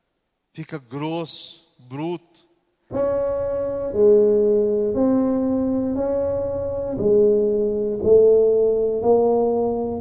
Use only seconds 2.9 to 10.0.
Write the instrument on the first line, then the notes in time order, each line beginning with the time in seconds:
tuba
2.92 C#4
3.92 G#3
4.94 C4
5.95 C#4
6.97 G#3
8.03 A3
9.02 A#3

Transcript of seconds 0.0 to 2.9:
fica grosso, bruto,